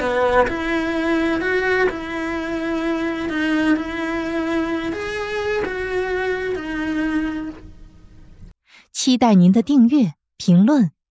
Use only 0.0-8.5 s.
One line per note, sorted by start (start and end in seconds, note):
0.00 0.47 B3
0.47 1.41 E4
1.41 1.88 F#4
1.89 3.29 E4
3.29 3.76 D#4
3.76 4.92 E4
4.92 5.62 G#4
5.65 6.55 F#4
6.55 7.49 D#4